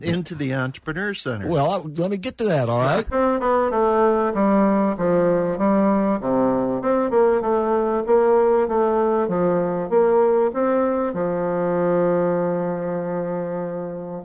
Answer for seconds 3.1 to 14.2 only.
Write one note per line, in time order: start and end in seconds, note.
3.11 3.40 C4
3.40 3.70 B3
3.70 4.32 A3
4.34 4.96 G3
4.97 5.57 F3
5.57 6.19 G3
6.20 6.81 C3
6.81 7.10 C4
7.10 7.41 A#3
7.41 8.03 A3
8.06 8.68 A#3
8.68 9.28 A3
9.28 9.89 F3
9.89 10.51 A#3
10.53 11.13 C4
11.13 14.23 F3